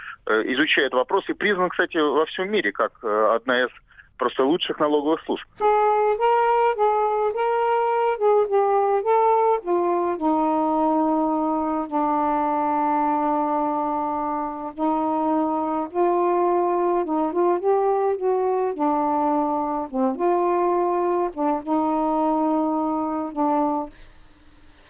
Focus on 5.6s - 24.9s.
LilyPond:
\new Staff \with { instrumentName = "saxophone" } { \time 4/4 \tempo 4 = 105 gis'4 ais'4 gis'4 ais'4~ | ais'8 gis'8 g'4 a'4 f'4 | dis'2. d'4~ | d'1 |
dis'2 f'2 | dis'8 f'8 g'4 fis'4 d'4~ | d'4 c'8 f'2 d'8 | dis'2. d'4 | }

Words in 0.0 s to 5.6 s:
э, изучает вопросы, и признан, кстати, во всем мире как э, одна из просто лучших налоговых служб.